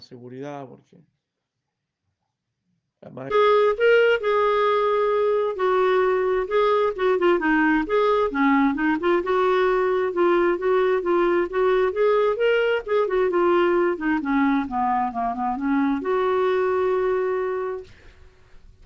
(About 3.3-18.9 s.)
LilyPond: \new Staff \with { instrumentName = "clarinet" } { \time 4/4 \tempo 4 = 132 gis'4 ais'4 gis'2~ | gis'4 fis'2 gis'4 | fis'8 f'8 dis'4 gis'4 cis'4 | dis'8 f'8 fis'2 f'4 |
fis'4 f'4 fis'4 gis'4 | ais'4 gis'8 fis'8 f'4. dis'8 | cis'4 b4 ais8 b8 cis'4 | fis'1 | }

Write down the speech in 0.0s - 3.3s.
seguridad porque más